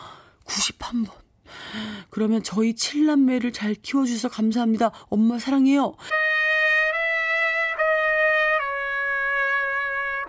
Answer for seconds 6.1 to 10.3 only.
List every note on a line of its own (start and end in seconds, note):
6.10 6.92 D#5
6.92 7.75 E5
7.77 8.58 D#5
8.58 10.25 C#5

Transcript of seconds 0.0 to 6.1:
91번. 그러면 저희 칠남매를 잘 키워주셔서 감사합니다. 엄마 사랑해요.